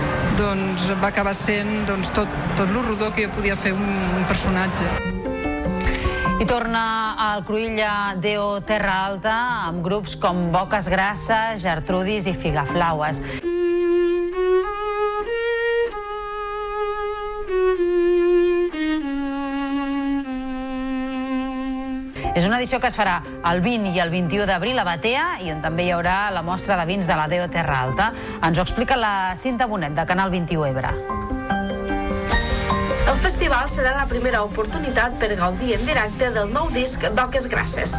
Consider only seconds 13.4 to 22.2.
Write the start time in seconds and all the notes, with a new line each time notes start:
13.43 F4
14.32 F#4
14.63 G#4
15.26 A#4
15.91 G#4
17.48 F#4
17.76 F4
18.73 D#4
19.01 C#4
20.24 C4